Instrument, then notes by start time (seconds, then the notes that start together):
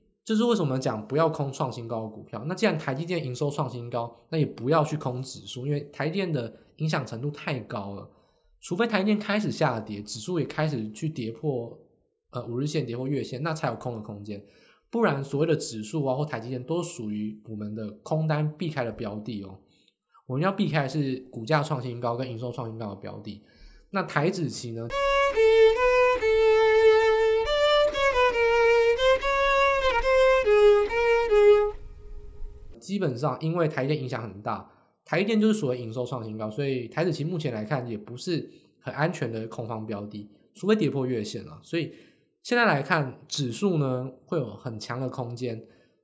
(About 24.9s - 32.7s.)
violin
24.90 C#5
25.35 A4
25.75 B4
26.20 A4
27.45 D5
27.93 C#5
28.12 B4
28.32 A#4
28.97 C5
29.21 C#5
29.81 C5
29.91 A#4
30.02 C5
30.44 G#4
30.89 A#4
31.28 G#4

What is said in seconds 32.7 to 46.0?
基本上因为台电影响很大，台电就是属于营收创新高，所以台指期目前来看也不是很安全的空方标的，除非跌破月线了。所以现在来看，指数呢会有很强的空间。